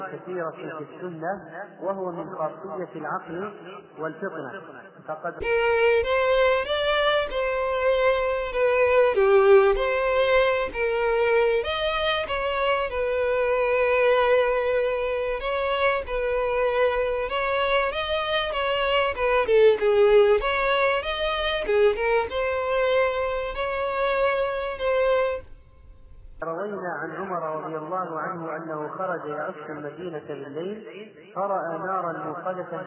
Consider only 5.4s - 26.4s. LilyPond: \new Staff \with { instrumentName = "violin" } { \time 4/4 \tempo 4 = 96 ais'4 c''4 d''4 c''4~ | c''4 b'4 g'4 c''4~ | c''8 ais'4. dis''4 cis''4 | b'1 |
cis''4 b'2 cis''4 | dis''4 cis''4 b'8 a'8 gis'4 | cis''4 dis''4 gis'8 ais'8 c''4~ | c''4 cis''2 c''4 | }